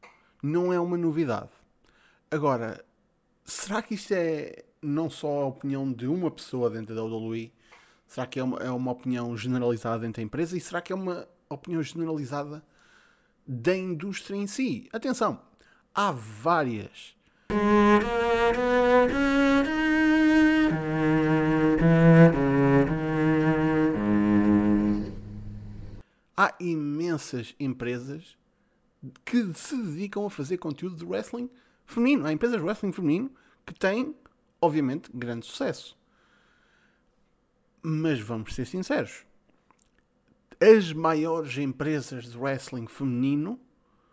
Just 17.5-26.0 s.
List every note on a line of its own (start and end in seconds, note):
17.50 18.01 G#3
18.01 18.54 A#3
18.54 19.08 B3
19.11 19.65 C#4
19.65 20.70 D#4
20.70 21.78 D#3
21.80 22.33 E3
22.33 22.86 C#3
22.88 23.94 D#3
23.94 25.01 G#2